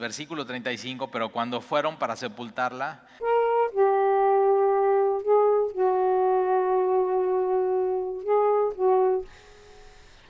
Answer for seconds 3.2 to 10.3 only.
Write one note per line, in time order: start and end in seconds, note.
3.20 3.70 A#4
3.71 5.22 G4
5.22 5.72 G#4
5.72 8.23 F#4
8.23 8.73 G#4
8.74 9.25 F#4